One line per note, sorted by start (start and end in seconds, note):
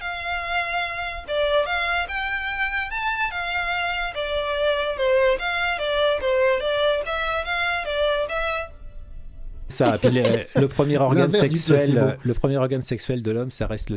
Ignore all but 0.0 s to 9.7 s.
0.00 1.24 F5
1.27 1.65 D5
1.65 2.07 F5
2.08 2.90 G5
2.90 3.31 A5
3.31 4.13 F5
4.14 4.97 D5
4.97 5.38 C5
5.39 5.78 F5
5.78 6.20 D5
6.21 6.60 C5
6.60 7.01 D5
7.05 7.44 E5
7.44 7.85 F5
7.85 8.26 D5
8.28 8.70 E5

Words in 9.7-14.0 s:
ça. Puis les- le premier organe sexuel, le premier organe sexuel de l'homme, ça reste le